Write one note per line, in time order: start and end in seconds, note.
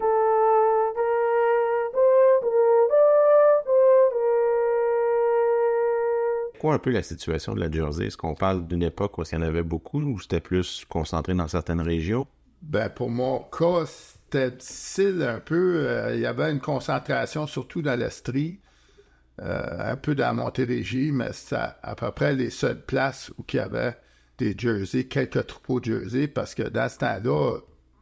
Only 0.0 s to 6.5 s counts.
0.00 0.95 A4
0.95 1.92 A#4
1.93 2.41 C5
2.42 2.89 A#4
2.89 3.62 D5
3.65 4.11 C5
4.11 6.53 A#4